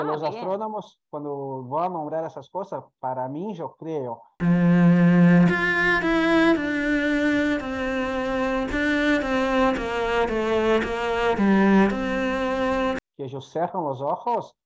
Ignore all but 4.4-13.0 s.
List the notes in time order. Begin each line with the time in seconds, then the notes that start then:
4.40 F3
5.49 F4
6.02 E4
6.55 D4
7.60 C4
8.71 D4
9.22 C4
9.76 A#3
10.28 A3
10.83 A#3
11.37 G3
11.90 C4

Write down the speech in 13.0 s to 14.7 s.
que ellos cierran los ojos